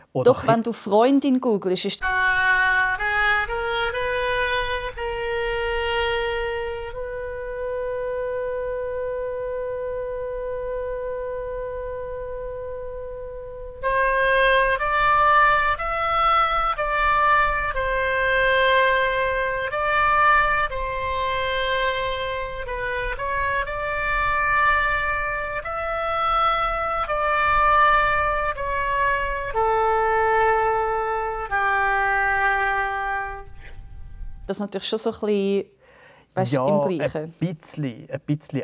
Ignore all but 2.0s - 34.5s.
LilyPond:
\new Staff \with { instrumentName = "oboe" } { \time 4/4 \tempo 4 = 61 fis'4 gis'8 ais'8 b'4 ais'4~ | ais'4 b'2.~ | b'1 | c''4 d''4 e''4 d''4 |
c''2 d''4 c''4~ | c''4 b'8 cis''8 d''2 | e''4. d''4. cis''4 | a'2 g'2 | }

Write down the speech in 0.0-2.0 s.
Oder Doch, wenn du Freundin googelst, ist